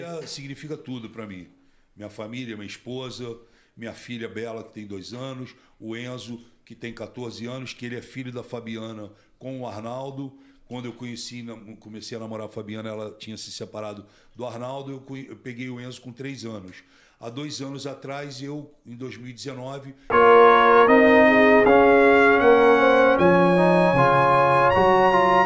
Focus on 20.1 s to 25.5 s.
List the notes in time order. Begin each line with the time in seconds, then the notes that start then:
20.10 A#3 F4 A#4 C#5
20.87 C4 D#4 D#5
21.27 G#4
21.65 C#4 F5
22.39 A#3 A#4 F#5
22.79 C5
23.18 F3 C#5 G#5
23.56 D#4
23.92 C#3 F4
24.70 F#3 F#4 A#5
25.12 F4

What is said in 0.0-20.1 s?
família significa tudo pra mim. Minha família, minha esposa, minha filha Bela, que tem dois anos, o Enzo, que tem 14 anos, que ele é filho da Fabiana com o Arnaldo. Quando eu conheci, comecei a namorar a Fabiana, ela tinha se separado do Arnaldo, eu, peguei o Enzo com três anos. Há dois anos atrás, eu, em 2019,